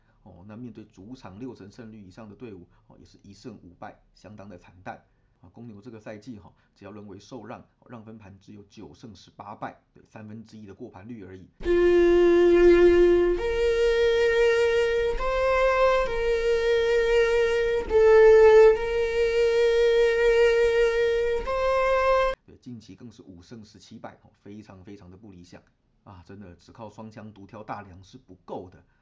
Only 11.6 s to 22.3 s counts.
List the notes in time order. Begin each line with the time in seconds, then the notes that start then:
11.64 F4
13.38 A#4
15.18 C5
16.07 A#4
17.89 A4
18.76 A#4
21.45 C5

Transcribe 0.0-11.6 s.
哦，那面对主场六成胜率以上的队伍，哦，也是一胜五败，相当的惨淡。啊，公牛这个赛季哈，只要沦为受让，让分盘只有九胜十八败，对三分之一的过盘率而已。